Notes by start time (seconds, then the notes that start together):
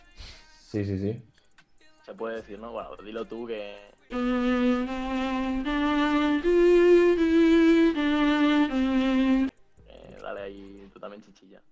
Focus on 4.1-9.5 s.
4.11 B3
4.87 C4
5.65 D4
6.43 F4
7.17 E4
7.95 D4
8.69 C4